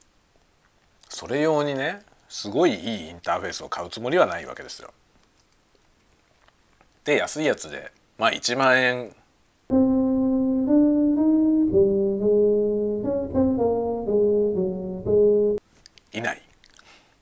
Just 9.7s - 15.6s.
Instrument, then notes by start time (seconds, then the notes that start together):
tuba
9.70 C4
10.67 D4
11.16 D#4
11.72 G3
12.19 G#3
13.03 C#4
13.34 C4
13.58 A#3
14.06 G#3
14.54 F#3
15.05 G#3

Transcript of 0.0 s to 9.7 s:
それ用にねすごいいいインターフェースを買うつもりはないわけですよ。で安いやつでまあ1万円